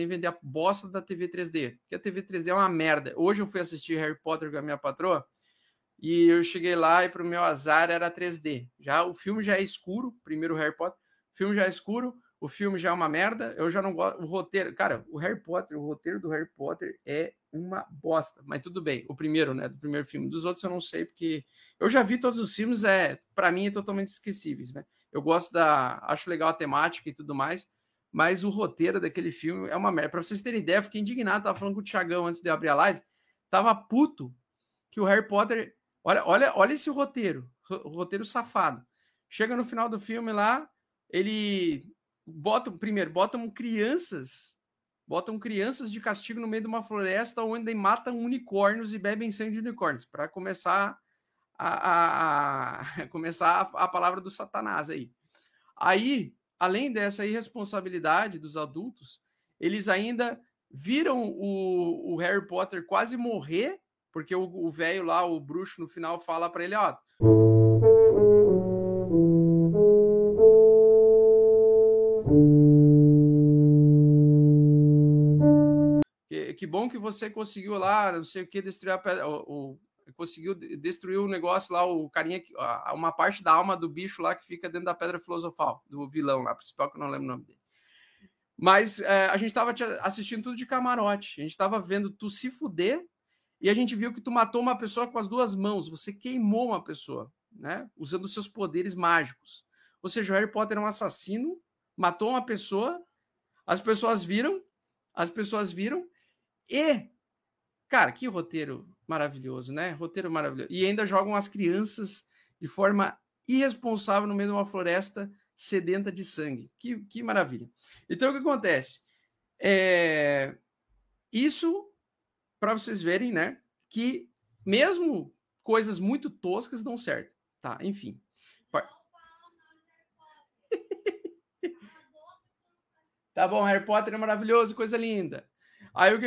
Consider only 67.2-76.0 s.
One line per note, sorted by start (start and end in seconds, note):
67.21 67.81 A2
67.81 68.13 A3
68.14 68.46 G#3
68.46 69.09 F#3
69.10 69.72 E3
69.72 70.36 G#3
70.37 72.26 A3
72.26 75.39 D3
75.39 76.02 D4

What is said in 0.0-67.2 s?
nem vender a bosta da TV 3D, porque a TV 3D é uma merda. Hoje eu fui assistir Harry Potter com a minha patroa e eu cheguei lá e para o meu azar era 3D. Já o filme já é escuro, primeiro Harry Potter, o filme já é escuro, o filme já é uma merda. Eu já não gosto, o roteiro, cara, o Harry Potter, o roteiro do Harry Potter é uma bosta, mas tudo bem. O primeiro, né, do primeiro filme, dos outros eu não sei porque eu já vi todos os filmes, é, para mim é totalmente esquecíveis, né? Eu gosto da. Acho legal a temática e tudo mais. Mas o roteiro daquele filme é uma merda. Pra vocês terem ideia, eu fiquei indignado. Tava falando com o Thiagão antes de abrir a live. Tava puto que o Harry Potter. Olha, olha, olha esse roteiro. Roteiro safado. Chega no final do filme lá, ele bota primeiro, botam crianças, botam crianças de castigo no meio de uma floresta onde matam unicórnios e bebem sangue de unicórnios para começar a, a, a começar a, a palavra do Satanás aí. Aí, além dessa irresponsabilidade dos adultos, eles ainda viram o, o Harry Potter quase morrer, porque o velho lá, o bruxo, no final fala para ele: Ó,